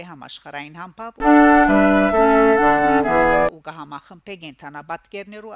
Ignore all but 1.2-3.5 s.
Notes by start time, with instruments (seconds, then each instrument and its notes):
1.20 clarinet D4, bassoon D4, oboe A4, flute F#5
1.67 bassoon G3, oboe B4, flute E5
2.11 bassoon A3, clarinet C#4, oboe A4
2.56 bassoon D3, clarinet D4, flute F#5
2.82 clarinet C#4
3.02 bassoon E3, clarinet B3, oboe G#4, flute E5
3.31 flute D5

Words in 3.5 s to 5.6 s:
ու կհամախմբե գենթանաբատկերներու